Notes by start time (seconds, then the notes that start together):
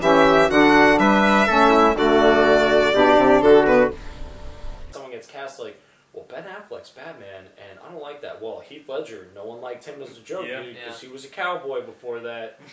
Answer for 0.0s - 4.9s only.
0.00 E3 C#4 G4 E5
0.49 D3 D4 F#4 F#5
0.98 G3 B4 E5
1.46 A3 C#4 A4
1.69 E4
1.94 D3 A3 F#4 D5
2.93 B2 D4 G4
3.17 C3
3.41 D3 F#4 A4
3.66 B3 B4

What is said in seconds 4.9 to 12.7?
someone gets cast like. Well, Ben Affleck's Batman, and I don't like that. Well, Heath Ledger, no one liked him as the Joker Yeah. because Yeah. he was a cowboy before that.